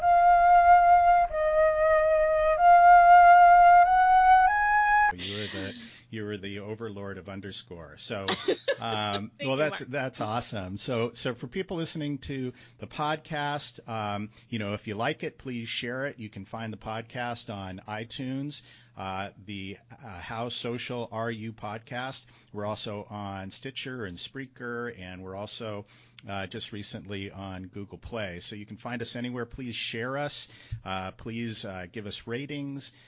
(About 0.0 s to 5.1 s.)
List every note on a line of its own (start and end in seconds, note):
0.00 1.28 F5
1.30 2.56 D#5
2.56 3.84 F5
3.84 4.47 F#5
4.47 5.10 G#5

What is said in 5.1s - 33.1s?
You were the you were the overlord of underscore. So, um, well, that's that's awesome. So, so for people listening to the podcast, um, you know, if you like it, please share it. You can find the podcast on iTunes, uh, the uh, How Social Are You podcast. We're also on Stitcher and Spreaker, and we're also uh, just recently on Google Play. So you can find us anywhere. Please share us. Uh, please uh, give us ratings.